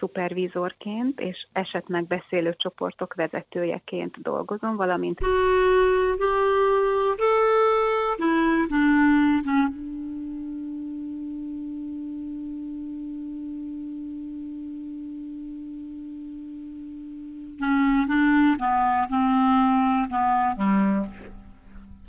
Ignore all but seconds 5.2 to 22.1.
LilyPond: \new Staff \with { instrumentName = "clarinet" } { \time 4/4 \tempo 4 = 121 fis'2 g'2 | a'2 e'4 d'4~ | d'8 cis'8 d'2.~ | d'1~ |
d'1~ | d'1~ | d'4 cis'4 d'4 b4 | c'2 b4 g4 | }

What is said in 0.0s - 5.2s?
szupervízorként és esetmegbeszélő csoportok vezetőjeként dolgozom, valamint